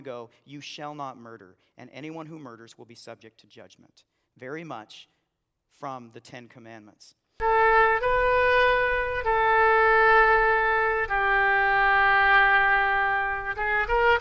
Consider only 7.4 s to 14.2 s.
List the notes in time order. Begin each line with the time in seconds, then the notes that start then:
7.40 A4
8.01 B4
9.24 A4
11.08 G4
13.56 G#4
13.88 A#4